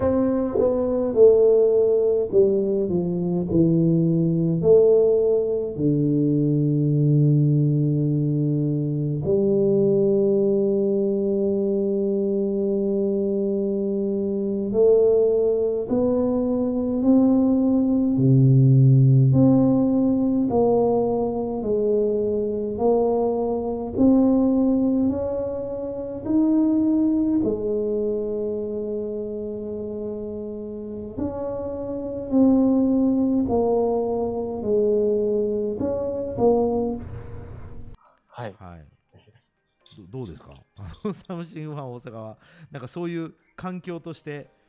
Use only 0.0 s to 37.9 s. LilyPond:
\new Staff \with { instrumentName = "tuba" } { \time 4/4 \tempo 4 = 52 c'8 b8 a4 g8 f8 e4 | a4 d2. | g1~ | g8. a4 b4 c'4 c16~ |
c8. c'4 ais4 gis4 ais16~ | ais8. c'4 cis'4 dis'4 gis16~ | gis2. cis'4 | c'4 ais4 gis4 cis'8 ais8 | }